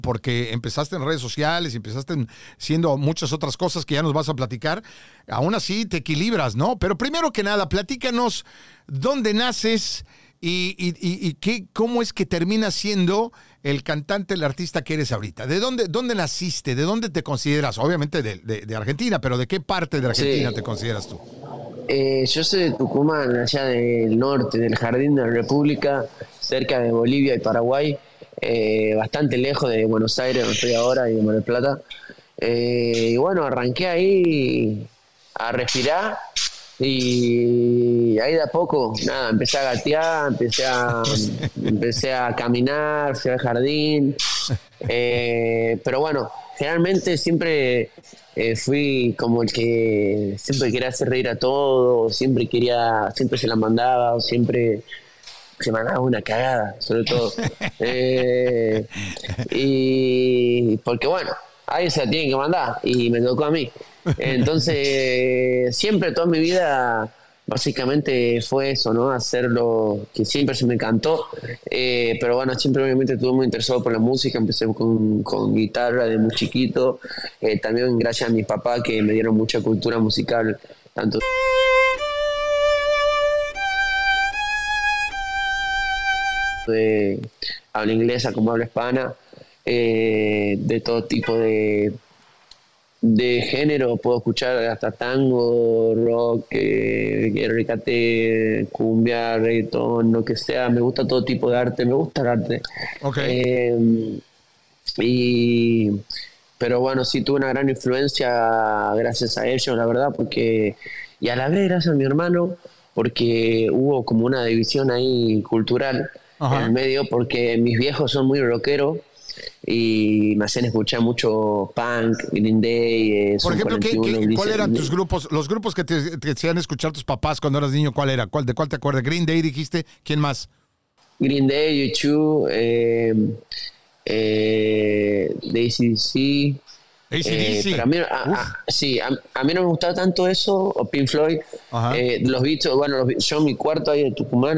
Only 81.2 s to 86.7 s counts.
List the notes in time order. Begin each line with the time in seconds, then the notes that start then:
81.20 C5
81.98 D5
83.54 G5
84.32 G#5
85.11 G5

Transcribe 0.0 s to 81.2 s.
Porque empezaste en redes sociales empezaste en- siendo muchas otras cosas que ya nos vas a platicar, aún así te equilibras, ¿no? Pero primero que nada, platícanos dónde naces. ¿Y, y, y- y qué, cómo es que terminas siendo el cantante, el artista que eres ahorita? ¿De dónde, dónde naciste? ¿De dónde te consideras? Obviamente de, de- de Argentina, pero ¿de qué parte de Argentina Sí. te consideras tú? Eh, yo soy de Tucumán, allá del norte, del Jardín de la República, cerca de Bolivia y Paraguay, eh, bastante lejos de Buenos Aires, donde estoy ahora, y de Mar del Plata. Eh, y bueno, arranqué ahí a respirar y ahí de a poco, nada, empecé a gatear, empecé a, empecé a caminar, fui al jardín. Eh, pero bueno, generalmente siempre eh, fui como el que siempre quería hacer reír a todos, siempre quería, siempre se la mandaba, o siempre se mandaba una cagada, sobre todo. Eh, y porque bueno, ahí se la tienen que mandar y me tocó a mí. Entonces, siempre toda mi vida básicamente fue eso, ¿no? Hacer lo que siempre se me cantó. Eh, pero bueno, siempre obviamente estuve muy interesado por la música. Empecé con, con guitarra de muy chiquito. Eh, también gracias a mis papás que me dieron mucha cultura musical, tanto